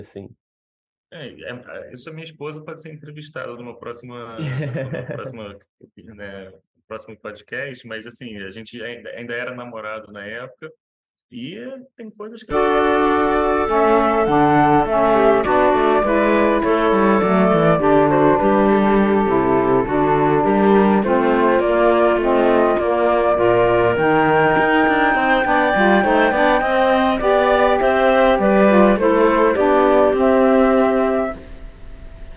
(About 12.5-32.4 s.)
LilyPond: <<
  \new Staff \with { instrumentName = "flute" } { \time 4/4 \tempo 4 = 102 d''2 e''4 fis''4 | e''4 d''2 cis''4 | d''4. c''8 b'8 a'4.~ | a'4. ais'4 c''4 d''8~ |
d''8 dis''4 d''2 g''8~ | g''1~ | g''4 d''4 e''4 d''4 | c''4 d''4 e''2 | }
  \new Staff \with { instrumentName = "clarinet" } { \time 4/4 a'1~ | a'8 g'8 fis'4 b'4 a'4~ | a'4 g'8 fis'8 g'2~ | g'8 fis'4 g'4 f'4.~ |
f'2~ f'8 ais'4.~ | ais'4. c''8 d''4 c''8 d''8 | dis''4 d''4 c''4 b'4 | a'4 g'2. | }
  \new Staff \with { instrumentName = "saxophone" } { \time 4/4 fis'2 cis'4 d'4 | cis'4 d'4 e'2 | a4 d'2~ d'8 e'8~ | e'8 d'2 c'4 ais8~ |
ais8 c'4 ais4 f'4 dis'8~ | dis'2 d'8 f'8 dis'8 d'8 | c'4 g'2~ g'8 f'8 | e'4 d'4 c'2 | }
  \new Staff \with { instrumentName = "cello" } { \time 4/4 d'2 a4 d4 | a4 b8 a8 gis4 a8 g8 | fis8 e8 d4 g4. c8~ | c8 d4 g4 a4 ais8~ |
ais8 a4 ais4 ais,4 dis8~ | dis8 dis'8 d'8 c'8 b8 g8 a8 b8 | c'4 b4 c'4 g4 | a4 b4 c'2 | }
>>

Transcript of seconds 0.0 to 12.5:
assim? É, é, isso a minha esposa pode ser entrevistada numa próxima, numa próxima, né, próximo podcast, mas assim, a gente ainda, era namorado na época e tem coisas que